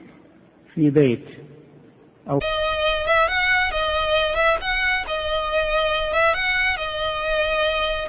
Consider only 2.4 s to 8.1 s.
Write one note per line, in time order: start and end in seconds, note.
2.41 3.06 D#5
3.06 3.28 E5
3.28 3.71 F#5
3.71 4.35 D#5
4.35 4.57 E5
4.61 5.04 F#5
5.07 6.13 D#5
6.13 6.34 E5
6.34 6.77 F#5
6.77 8.08 D#5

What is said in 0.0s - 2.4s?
في بيت أو